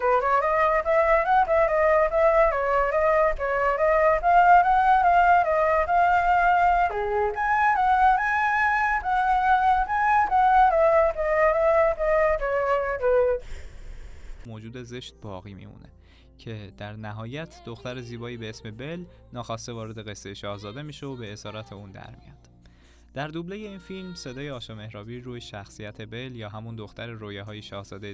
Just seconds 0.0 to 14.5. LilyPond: \new Staff \with { instrumentName = "flute" } { \time 4/4 \tempo 4 = 143 b'8 cis''8 dis''4 e''4 fis''8 e''8 | dis''4 e''4 cis''4 dis''4 | cis''4 dis''4 f''4 fis''4 | f''4 dis''4 f''2~ |
f''8 gis'4 gis''4 fis''4 gis''8~ | gis''4. fis''2 gis''8~ | gis''8 fis''4 e''4 dis''4 e''8~ | e''8 dis''4 cis''4. b'4 | }